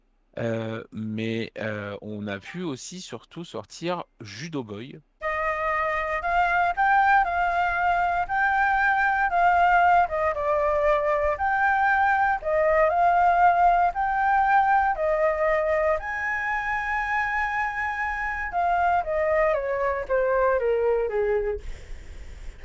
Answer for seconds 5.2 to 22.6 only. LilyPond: \new Staff \with { instrumentName = "flute" } { \time 4/4 \tempo 4 = 117 dis''2 f''4 g''4 | f''2 g''2 | f''4. dis''8 d''2 | g''2 dis''4 f''4~ |
f''4 g''2 dis''4~ | dis''4 gis''2.~ | gis''2 f''4 dis''4 | cis''4 c''4 ais'4 gis'4 | }